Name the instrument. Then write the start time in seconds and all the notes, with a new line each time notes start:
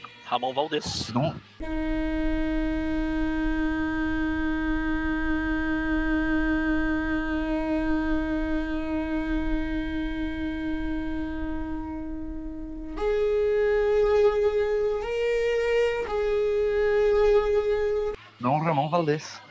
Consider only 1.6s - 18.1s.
viola
1.60 D#4
12.97 G#4
15.02 A#4
16.07 G#4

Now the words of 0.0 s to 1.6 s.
Ramon Valdez. Dom,